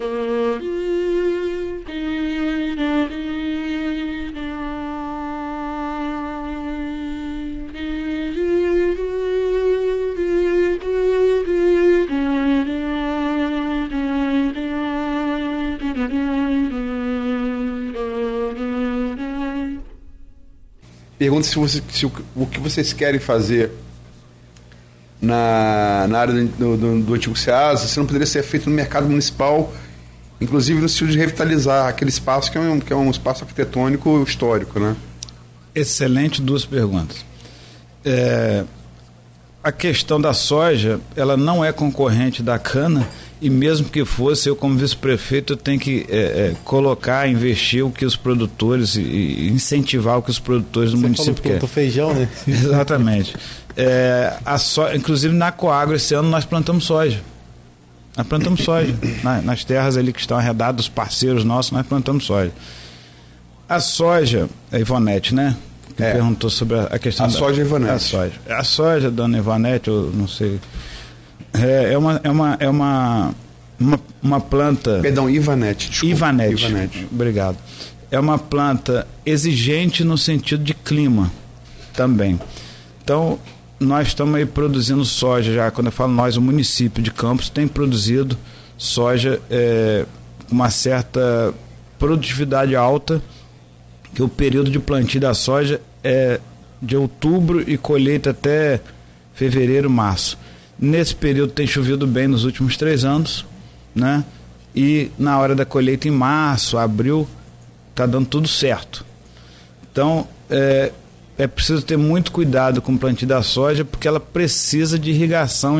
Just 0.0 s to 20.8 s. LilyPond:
\new Staff \with { instrumentName = "viola" } { \time 4/4 \tempo 4 = 97 ais4 f'2 dis'4~ | dis'8 d'8 dis'2 d'4~ | d'1~ | d'8 dis'4 f'4 fis'4.~ |
fis'8 f'4 fis'4 f'4 cis'8~ | cis'8 d'2 cis'4 d'8~ | d'4. cis'16 b16 cis'4 b4~ | b4 ais4 b4 cis'4 | }